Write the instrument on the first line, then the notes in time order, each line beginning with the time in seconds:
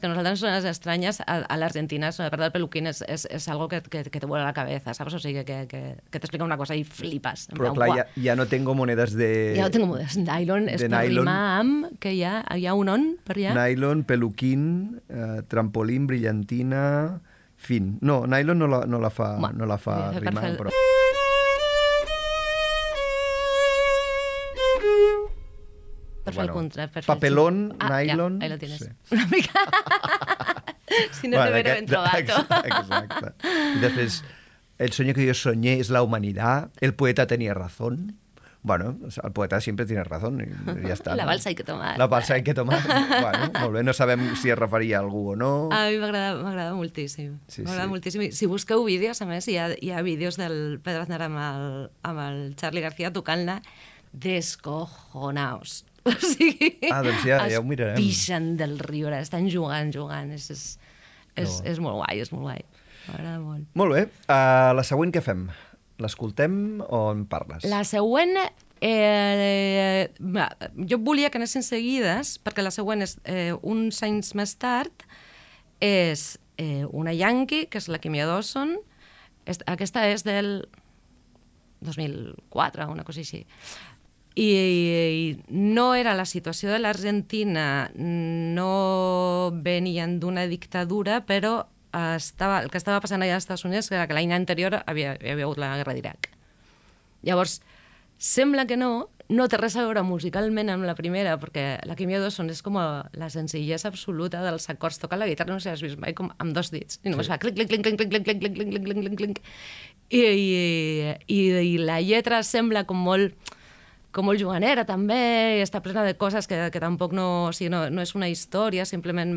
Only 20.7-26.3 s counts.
violin
20.70 C5
21.12 C#5
21.58 D5
22.06 D#5
22.94 C#5
24.56 C5
24.81 G#4